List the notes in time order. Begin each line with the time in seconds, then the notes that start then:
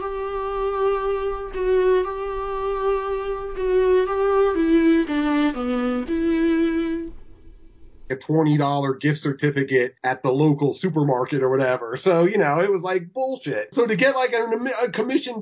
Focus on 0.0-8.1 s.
0.00 G4
1.54 F#4
2.04 G4
3.56 F#4
4.07 G4
4.55 E4
5.07 D4
5.54 B3
6.08 E4